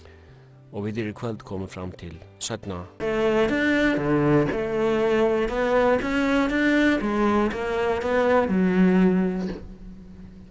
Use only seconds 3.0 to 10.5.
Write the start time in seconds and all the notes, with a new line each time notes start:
3.00 A3
3.49 D4
3.97 D3
4.51 A3
5.48 B3
6.02 C#4
6.50 D4
7.01 G#3
7.52 A#3
8.01 B3
8.48 F#3